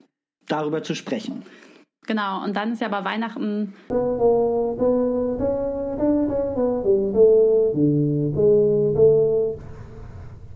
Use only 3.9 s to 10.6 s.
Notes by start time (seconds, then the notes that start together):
3.90 B3
4.18 A#3
4.78 B3
5.39 C#4
5.98 D4
6.28 C#4
6.55 B3
6.84 G3
7.14 A3
7.73 D3
8.35 G#3
8.95 A3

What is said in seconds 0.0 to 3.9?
darüber zu sprechen. Genau, und dann ist ja bei Weihnachten